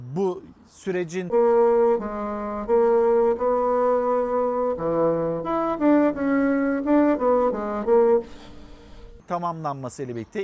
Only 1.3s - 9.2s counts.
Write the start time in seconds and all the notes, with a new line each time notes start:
1.30 A#3
1.98 G#3
2.66 A#3
3.37 B3
4.77 E3
5.43 E4
5.79 D4
6.13 C#4
6.84 D4
7.17 B3
7.51 G#3
7.85 A#3